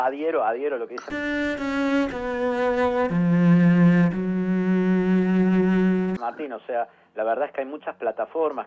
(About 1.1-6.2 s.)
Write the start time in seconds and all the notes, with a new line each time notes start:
1.10 D4
1.58 C#4
2.12 B3
3.09 F3
4.12 F#3